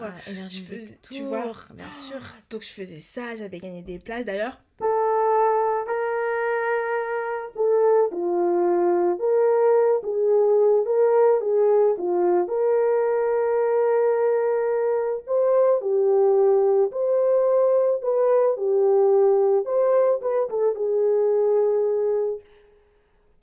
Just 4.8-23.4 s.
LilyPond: \new Staff \with { instrumentName = "horn" } { \time 4/4 \tempo 4 = 109 a'2 ais'2~ | ais'4 a'4 f'2 | ais'4. gis'4. ais'4 | gis'4 f'4 ais'2~ |
ais'2. c''4 | g'2 c''2 | b'4 g'2 c''4 | b'8 a'8 gis'2. | }